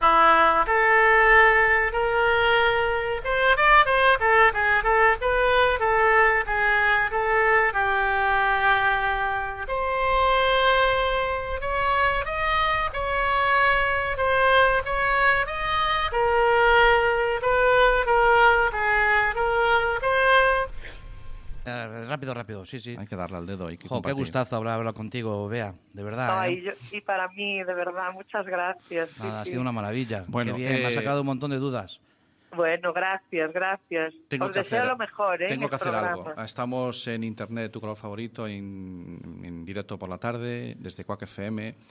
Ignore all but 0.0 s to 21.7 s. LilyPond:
\new Staff \with { instrumentName = "oboe" } { \time 4/4 \tempo 4 = 93 e'4 a'2 ais'4~ | ais'4 c''8 d''8 c''8 a'8 gis'8 a'8 | b'4 a'4 gis'4 a'4 | g'2. c''4~ |
c''2 cis''4 dis''4 | cis''2 c''4 cis''4 | dis''4 ais'2 b'4 | ais'4 gis'4 ais'4 c''4 | }